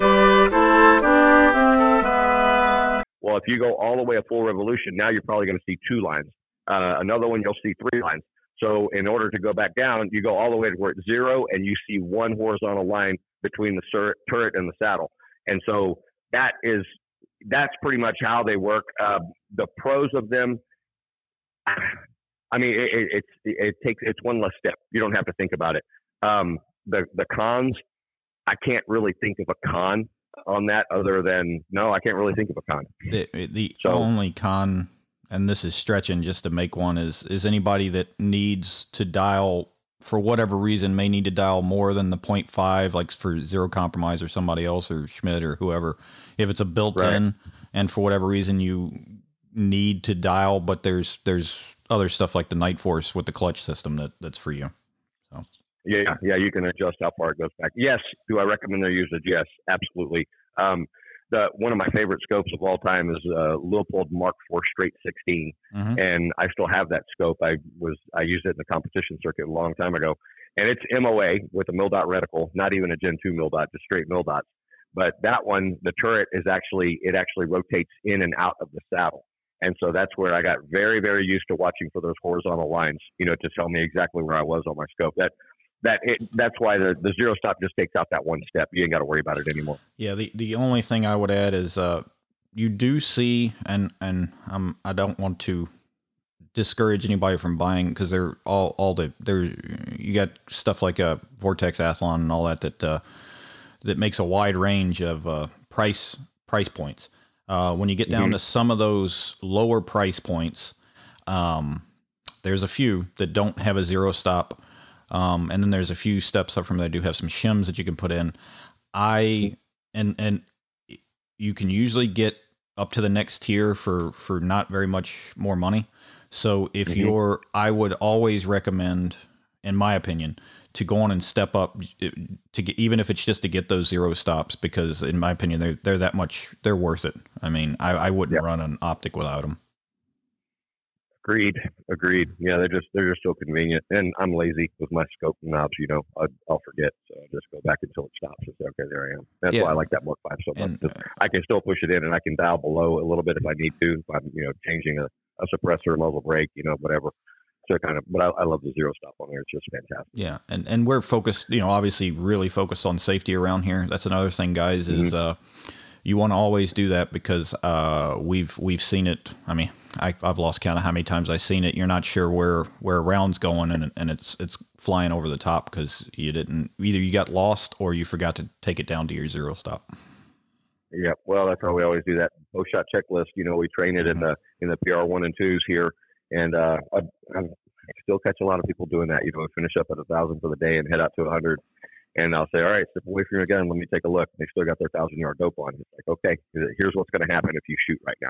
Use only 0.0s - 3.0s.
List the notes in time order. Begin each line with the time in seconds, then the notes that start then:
0.00 G3 G4 B4 D5
0.51 A3 E4 A4 C5
1.01 B3 D4 G4 D5
1.53 C4 E5
1.78 A4
2.01 G#3 B3 B4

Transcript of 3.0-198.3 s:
well, if you go all the way a full revolution, now you're probably going to see two lines. Uh, another one, you'll see three lines. So in order to go back down, you go all the way to where it's zero, and you see one horizontal line between the sur- turret and the saddle. And so that is that's pretty much how they work. Uh, the pros of them, I mean, it, it, it's it takes it's one less step. You don't have to think about it. Um, the the cons, I can't really think of a con on that other than no, I can't really think of a con. The, the so, only con, and this is stretching just to make one, is is anybody that needs to dial for whatever reason may need to dial more than the 0.5 like for zero compromise or somebody else or schmidt or whoever if it's a built-in right. and for whatever reason you need to dial but there's there's other stuff like the Nightforce with the clutch system that that's for you so yeah yeah you can adjust how far it goes back. Yes do i recommend their usage yes absolutely. Um, the one of my favorite scopes of all time is uh, Leupold Mark IV Straight 16, mm-hmm. and I still have that scope. I was I used it in the competition circuit a long time ago, and it's MOA with a mil dot reticle, not even a Gen 2 mil dot, just straight mil dots. But that one, the turret is actually it actually rotates in and out of the saddle, and so that's where I got very very used to watching for those horizontal lines, you know, to tell me exactly where I was on my scope. That that it, that's why the, the zero stop just takes out that one step. You ain't got to worry about it anymore. Yeah. The, the only thing I would add is, uh, you do see, and, and, um, I don't want to discourage anybody from buying because they're all, all the, they're, you got stuff like a Vortex Athlon and all that, that, uh, that makes a wide range of, uh, price, price points. Uh, when you get down mm-hmm. to some of those lower price points, um, there's a few that don't have a zero stop um, and then there's a few steps up from there. Do have some shims that you can put in. I and and you can usually get up to the next tier for for not very much more money. So if mm-hmm. you're, I would always recommend, in my opinion, to go on and step up to get even if it's just to get those zero stops because in my opinion they're they're that much they're worth it. I mean I, I wouldn't run an optic without them. Agreed. Agreed. Yeah, they're just they're just so convenient, and I'm lazy with my scope knobs. You know, I, will forget, so I'll just go back until it stops and say, "Okay, there I am." That's yeah. why I like that Mark Five so much. And, uh, I can still push it in, and I can dial below a little bit if I need to. If I'm, you know, changing a, a suppressor, muzzle brake, you know, whatever. So kind of, but I, I, love the zero stop on there. It's just fantastic. Yeah, and and we're focused, you know, obviously really focused on safety around here. That's another thing, guys. Is mm-hmm. uh, you want to always do that because uh, we've we've seen it. I mean, I, have lost count of how many times I've seen it. You're not sure where where a round's going, and and it's it's flying over the top because you didn't either you got lost or you forgot to take it down to your zero stop. Yeah, well, that's how we always do that post shot checklist. You know, we train it mm-hmm. in the in the PR one and twos here, and uh, I, I still catch a lot of people doing that. You know, finish up at a thousand for the day and head out to a hundred and I'll say, all right, step away from your gun. Let me take a look. They still got their thousand yard dope on. It's like, okay, here's what's going to happen if you shoot right now.